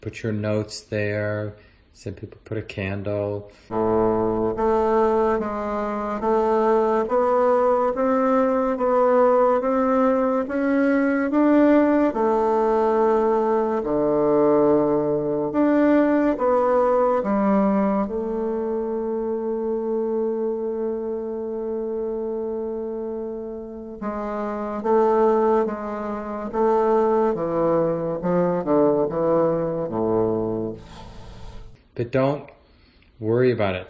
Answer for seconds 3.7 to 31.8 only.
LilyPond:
\new Staff \with { instrumentName = "bassoon" } { \time 4/4 \tempo 4 = 71 a,4 a4 gis4 a4 | b4 c'4 b4 c'4 | cis'4 d'4 a2 | d2 d'4 b4 |
g4 a2.~ | a1 | gis4 a4 gis4 a4 | e4 f8 d8 e4 a,4 | }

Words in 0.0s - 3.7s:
put your notes there, some people put a candle,